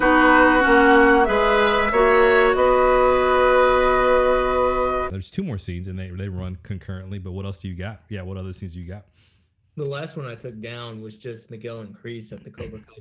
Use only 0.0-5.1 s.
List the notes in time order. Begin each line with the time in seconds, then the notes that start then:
0.00 B3 D#4 F#4 B4
0.60 C#4 F#5
0.66 A#3
1.24 G#3 G#4 B4 E5
1.91 A#3 F#4 C#5
2.54 B3 B4 D#5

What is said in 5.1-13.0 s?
There's two more scenes, and they they run concurrently. But what else do you got? Yeah, what other scenes do you got? The last one I took down was just Miguel and Kreese at the Cobra Kai